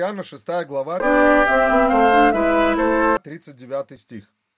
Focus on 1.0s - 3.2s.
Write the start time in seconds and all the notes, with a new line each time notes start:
1.00 B3 D4 G4 D5
1.46 C4 E5
1.70 B3
1.88 A3 C5 F5
2.11 D4
2.31 G#3 E4 B4 E5
2.76 A3 A4 C5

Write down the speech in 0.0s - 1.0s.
Иоанна, 6 глава,